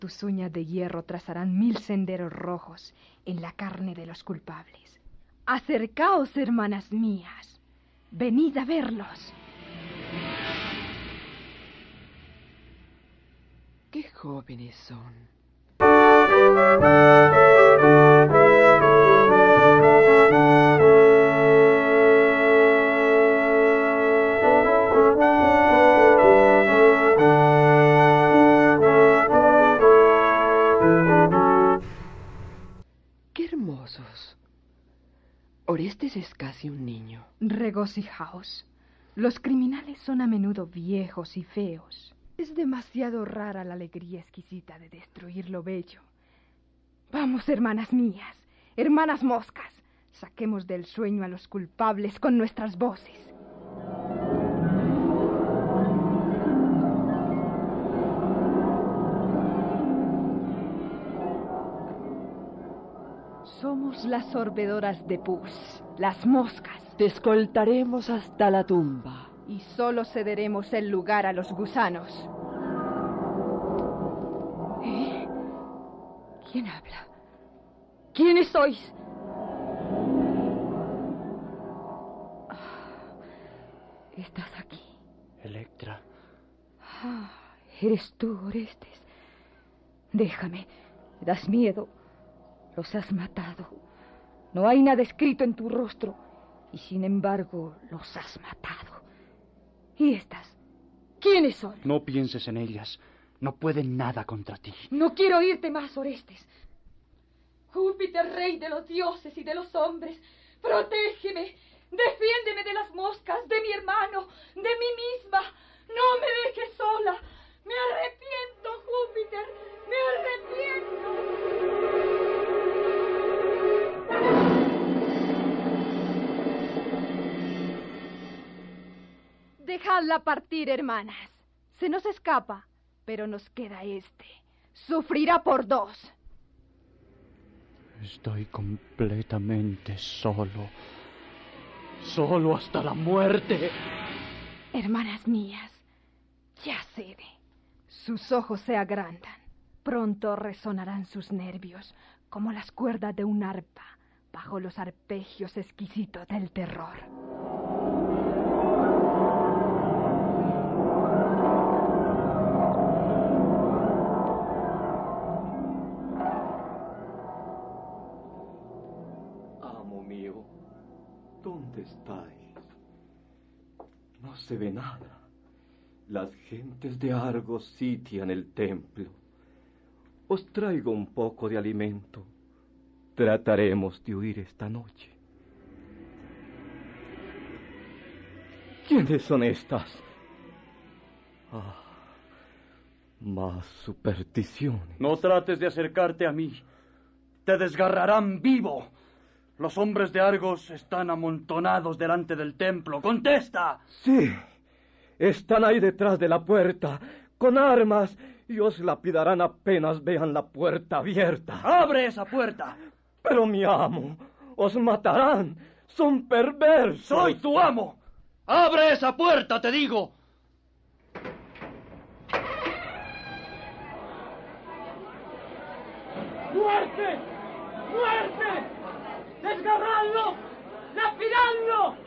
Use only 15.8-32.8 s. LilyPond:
<<
  \new Staff \with { instrumentName = "trumpet" } { \time 4/4 \tempo 4 = 120 d''4. e''8 fis''4 e''4 | d''4 e''4 cis''4 d''4 | e''4 fis''4 e''2~ | e''1~ |
e''2~ e''8. fis''4~ fis''16~ | fis''8. e''2 fis''4~ fis''16~ | fis''2 e''4 d''4 | cis''2 b'4 a'4 | }
  \new Staff \with { instrumentName = "horn" } { \time 4/4 a'4 b'8 cis''8 d''4 cis''4 | a'4 b'4 a'2~ | a'1~ | a'1~ |
a'2.~ a'8. b'16~ | b'4.~ b'16 a'2~ a'16~ | a'2.~ a'8 gis'8 | a'2~ a'8 gis'8 fis'4 | }
  \new Staff \with { instrumentName = "trombone" } { \time 4/4 fis'4 g'4 a'4. g'8 | fis'4 e'2 d'4~ | d'8 cis'8 d'4 cis'2~ | cis'1~ |
cis'4~ cis'16 d'8 e'8 cis'8 d'4~ d'16~ | d'4.~ d'16 cis'4 d'4~ d'16~ | d'2 cis'4 d'4 | e'2~ e'8 d'8 cis'4 | }
  \new Staff \with { instrumentName = "tuba" } { \time 4/4 d'4 g4 d4 a4 | d4 gis4 a8 g8 fis8 d8 | a4 d4 a2~ | a1~ |
a4~ a16 b8 cis'8 a8 d'8 cis'8 b16~ | b16 a8 g4 a4 d4~ d16~ | d4 d'4 a4 b4 | a2 e4 fis4 | }
>>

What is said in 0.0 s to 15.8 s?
tus uñas de hierro trazarán mil senderos rojos en la carne de los culpables. Acercaos, hermanas mías. Venid a verlos. Qué jóvenes son.